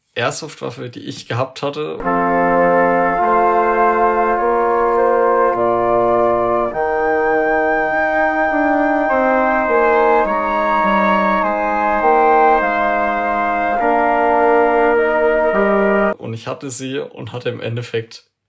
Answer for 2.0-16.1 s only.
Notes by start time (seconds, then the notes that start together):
2.00 F3 C4 A4 F5
3.17 A3 F4
3.23 C5
4.36 A#3 A#4 C#5
4.96 C5
5.53 A#2 D5
6.71 D#3 D#4 G5
7.90 D#4
8.50 D4
9.09 C4 C5
9.67 A#3 G#5
10.25 G#3 C#5 A#5
10.82 G3
11.42 G#3 C5 G#5
12.01 A#3 G5
12.61 G#3 F5
13.79 A#3 D4 A#4
14.97 D#4 D#5
15.52 G3 G4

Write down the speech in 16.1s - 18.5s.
Und ich hatte sie und hatte im Endeffekt